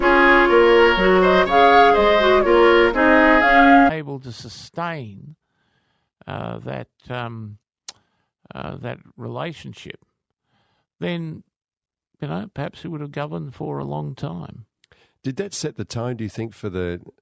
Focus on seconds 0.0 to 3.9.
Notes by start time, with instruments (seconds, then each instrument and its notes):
0.00 bassoon C#4, clarinet F4, oboe G#4, flute C#5
0.48 bassoon A#3, oboe A#4
0.96 bassoon F#3, clarinet F#4
1.21 oboe C5, flute D#5
1.45 bassoon C#3, clarinet G#4, oboe C#5, flute F5
1.93 bassoon G#3, oboe C5, flute D#5
2.19 clarinet F#4
2.41 bassoon A#3, clarinet F4, oboe A#4, flute C#5
2.93 bassoon C4, clarinet D#4, oboe G#4, flute D#5
3.41 clarinet C#4, bassoon C#4, flute F5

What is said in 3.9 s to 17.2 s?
able to sustain uh, that, um, uh, that relationship, then you know perhaps he would have governed for a long time. Did that set the tone, do you think, for the